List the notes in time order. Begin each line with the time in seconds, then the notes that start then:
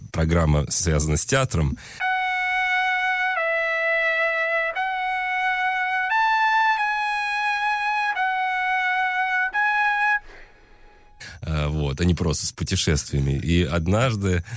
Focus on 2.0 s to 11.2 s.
2.00 F#5
3.36 E5
4.75 F#5
6.10 A5
6.77 G#5
8.15 F#5
9.52 G#5